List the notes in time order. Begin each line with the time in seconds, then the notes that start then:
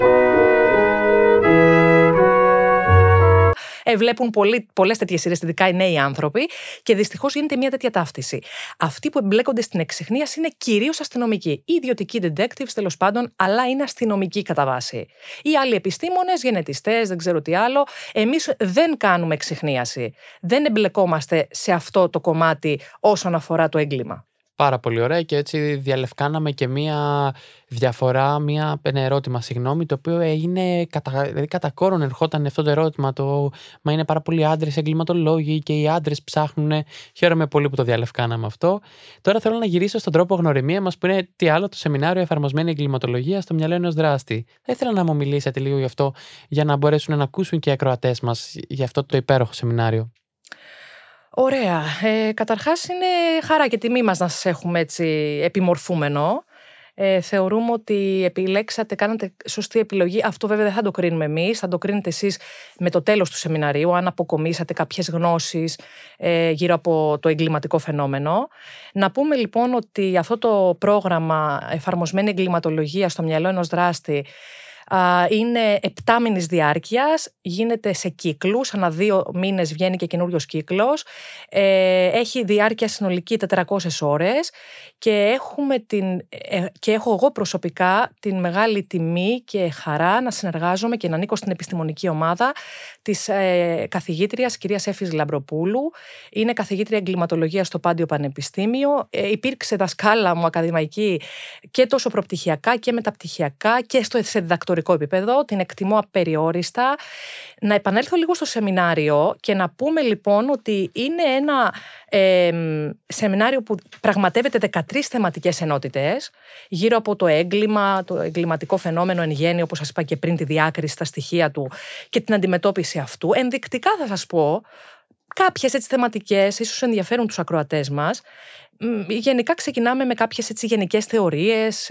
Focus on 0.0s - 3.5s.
0.00 B3 D#4 F#4 B4
0.35 A#3
0.71 G#3 G#4
1.09 A#4
1.41 E3 G#4 B4 E5
2.14 F#3 F#4 C#5
2.85 F#2 A#4
3.19 E4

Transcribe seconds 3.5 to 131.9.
Ε, βλέπουν πολλές τέτοιες σειρές, ειδικά οι νέοι άνθρωποι, και δυστυχώς γίνεται μια τέτοια ταύτιση. Αυτοί που εμπλέκονται στην εξυχνίαση είναι κυρίως αστυνομικοί. Οι ιδιωτικοί detectives τέλος πάντων, αλλά είναι αστυνομικοί κατά βάση. Οι άλλοι επιστήμονες, γενετιστές, δεν ξέρω τι άλλο. Εμείς δεν κάνουμε εξυχνίαση. Δεν εμπλεκόμαστε σε αυτό το κομμάτι όσον αφορά αφορά το έγκλημα. Πάρα πολύ ωραία και έτσι διαλευκάναμε και μία διαφορά, μία, ένα ερώτημα, συγγνώμη, το οποίο έγινε κατά, δηλαδή κατά κόρον ερχόταν αυτό το ερώτημα, το μα είναι πάρα πολλοί άντρες εγκληματολόγοι και οι άντρες ψάχνουν. Χαίρομαι πολύ που το διαλευκάναμε αυτό. Τώρα θέλω να γυρίσω στον τρόπο γνωριμία μας που είναι τι άλλο το σεμινάριο Εφαρμοσμένη Εγκληματολογία στο μυαλό ενός δράστη. Θα ήθελα να μου μιλήσετε λίγο γι' αυτό για να μπορέσουν να ακούσουν και οι ακροατές μας για αυτό το υπέροχο σεμινάριο. Ωραία. Ε, καταρχάς είναι χαρά και τιμή μας να σας έχουμε έτσι επιμορφούμενο. Ε, θεωρούμε ότι επιλέξατε, κάνατε σωστή επιλογή. Αυτό βέβαια δεν θα το κρίνουμε εμείς, θα το κρίνετε εσείς με το τέλος του σεμιναρίου, αν αποκομίσατε κάποιες γνώσεις ε, γύρω από το εγκληματικό φαινόμενο. Να πούμε λοιπόν ότι αυτό το πρόγραμμα εφαρμοσμένη εγκληματολογία στο μυαλό ενός δράστη είναι επτάμινης διάρκειας, γίνεται σε κύκλους, ανά δύο μήνες βγαίνει και καινούριος κύκλος. Ε, έχει διάρκεια συνολική 400 ώρες και, έχουμε την, ε, και έχω εγώ προσωπικά την μεγάλη τιμή και χαρά να συνεργάζομαι και να ανήκω στην επιστημονική ομάδα της ε, καθηγήτριας κυρίας Έφης Λαμπροπούλου. Είναι καθηγήτρια εγκληματολογίας στο Πάντιο Πανεπιστήμιο. Ε, υπήρξε δασκάλα μου ακαδημαϊκή και τόσο προπτυχιακά και μεταπτυχιακά και στο σε διδακτορικό επίπεδο. Την εκτιμώ απεριόριστα. Να επανέλθω λίγο στο σεμινάριο και να πούμε λοιπόν ότι είναι ένα ε, σεμινάριο που πραγματεύεται 13 θεματικές ενότητες γύρω από το έγκλημα, το εγκληματικό φαινόμενο εν γέννη, όπως σας είπα και πριν, τη διάκριση στα στοιχεία του και την αντιμετώπιση αυτού. Ενδεικτικά θα σας πω κάποιες έτσι θεματικές, ίσως ενδιαφέρουν τους ακροατές μας, Γενικά ξεκινάμε με κάποιες γενικές θεωρίες.